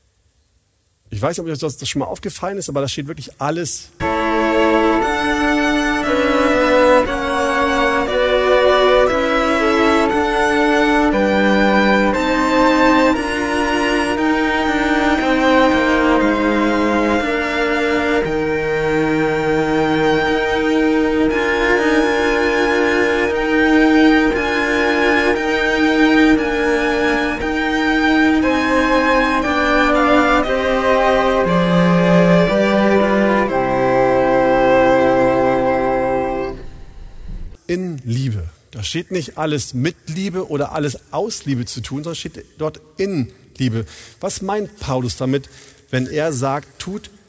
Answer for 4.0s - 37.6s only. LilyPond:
<<
  \new Staff \with { instrumentName = "violin" } { \time 4/4 \tempo 4 = 59 cis''4 fis''4 e''4 fis''4 | d''4 e''4 fis''4 g''4 | a''4 ais''4 g''2 | f''2 g''2~ |
g''4 gis''2 g''4 | gis''4 g''4 gis''4 g''4 | gis''4 g''8 f''8 dis''4 d''4~ | d''4 c''2. | }
  \new Staff \with { instrumentName = "flute" } { \time 4/4 a'2 b'4 cis''4 | b'4. a'4. b'4 | c''4 ais'2 c''4~ | c''4 ais'2.~ |
ais'1~ | ais'1 | c''4 d''4 c''2 | b'4 g'2. | }
  \new Staff \with { instrumentName = "cello" } { \time 4/4 e'4 d'2 cis'4 | fis'4 e'4 d'2 | dis'4 f'4 dis'2~ | dis'4 d'4 dis'2~ |
dis'4 f'8 dis'16 f'4~ f'16 dis'4 | f'4 dis'4 ais4 dis'4~ | dis'4 d'4 g'4 gis'4 | g'8 f'8 e'2. | }
  \new Staff \with { instrumentName = "cello" } { \time 4/4 a4 d'4 cis'8 b8 ais4 | b4 cis'4 d'4 g4 | c'4 d'4 dis'8 d'8 c'8 ais8 | gis4 ais4 dis2 |
dis'4 d'2 dis'4 | d'4 dis'4 d'4 dis'4 | c'4 b4 c'4 f4 | g4 c2. | }
>>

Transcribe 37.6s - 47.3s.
in Liebe. Da steht nicht alles mit Liebe oder alles aus Liebe zu tun, sondern steht dort in Liebe. Was meint Paulus damit, wenn er sagt, tut